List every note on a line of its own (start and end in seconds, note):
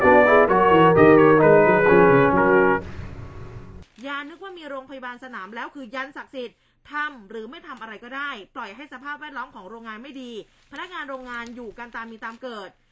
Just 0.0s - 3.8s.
0.00 0.48 B3
0.00 0.25 D4
0.00 0.23 F#4
0.00 0.47 D5
0.25 0.49 E4
0.25 0.47 G#4
0.47 0.70 F#3
0.47 0.95 F#4
0.47 1.63 A#4
0.47 0.95 C#5
0.70 0.94 E3
0.95 1.43 D#3
0.95 1.37 G4
0.95 1.17 D#5
1.17 1.40 C#5
1.37 1.65 G#3
1.37 1.84 D#4
1.37 2.34 B4
1.65 1.89 F#3
1.65 2.33 G#4
1.87 2.09 F3
1.87 2.81 C#4
2.09 2.32 C#3
2.32 2.78 F#3
2.32 2.80 F#4
2.32 2.83 A#4